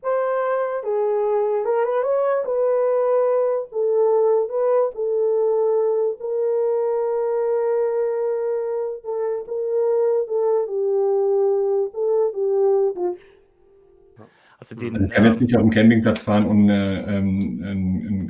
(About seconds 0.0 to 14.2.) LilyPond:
\new Staff \with { instrumentName = "horn" } { \time 4/4 \tempo 4 = 146 c''2 gis'2 | ais'8 b'8 cis''4 b'2~ | b'4 a'2 b'4 | a'2. ais'4~ |
ais'1~ | ais'2 a'4 ais'4~ | ais'4 a'4 g'2~ | g'4 a'4 g'4. f'8 | }